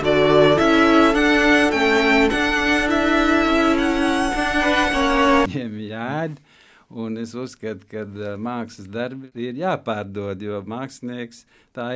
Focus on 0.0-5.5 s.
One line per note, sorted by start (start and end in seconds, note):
0.00 0.58 D3
0.00 0.56 F#4
0.00 4.60 A4
0.00 0.58 D5
0.56 1.14 C#4
0.56 1.14 E4
0.56 1.14 E5
1.14 1.71 D4
1.14 1.72 D4
1.14 1.71 F#5
1.71 2.29 A3
1.71 2.30 C#4
1.71 2.28 G5
2.30 2.87 D4
2.30 3.45 D4
2.30 2.87 F#5
2.87 4.31 E4
2.87 3.76 E5
3.45 4.31 C#4
3.77 5.46 F#5
4.34 4.91 D4
4.34 4.92 D4
4.60 4.89 B4
4.91 5.46 A#3
4.91 5.46 C#4
4.91 5.46 C#5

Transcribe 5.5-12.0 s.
viņiem jāēd. Un es uzskatu, ka mākslas darbi ir jāpārdod, jo mākslinieks tā